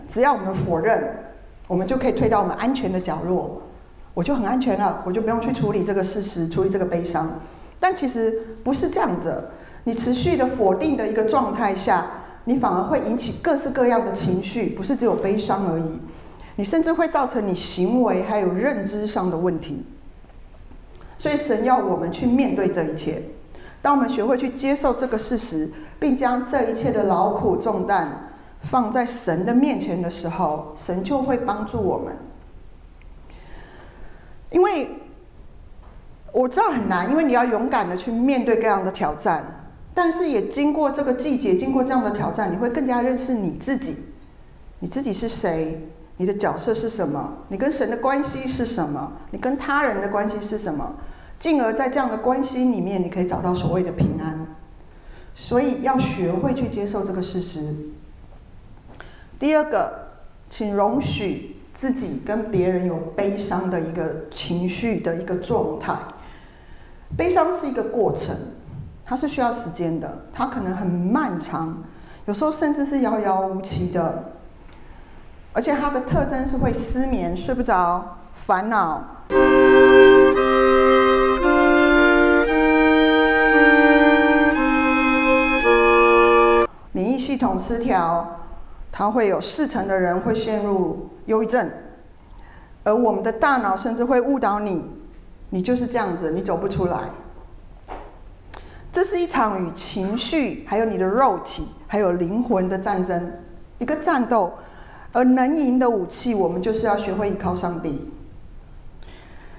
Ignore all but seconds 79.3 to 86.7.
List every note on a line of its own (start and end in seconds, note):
79.30 80.35 C3
79.30 80.33 D#4
79.30 80.34 G4
79.30 80.34 C5
80.33 81.40 C4
80.33 81.38 G4
80.33 81.92 C5
80.33 81.39 D#5
81.39 82.46 D4
81.39 82.44 F4
81.39 82.46 F5
81.94 84.55 A#4
82.45 85.61 D#4
82.45 83.51 D#4
82.45 84.54 G5
83.51 84.55 D4
84.54 85.61 C4
84.54 85.60 C5
84.54 86.65 G#5
85.62 86.66 A#3
85.62 86.66 F4
85.62 86.66 D5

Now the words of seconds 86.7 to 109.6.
免疫系统失调。他会有四成的人会陷入忧郁症，而我们的大脑甚至会误导你，你就是这样子，你走不出来。这是一场与情绪、还有你的肉体、还有灵魂的战争，一个战斗。而能赢的武器，我们就是要学会依靠上帝。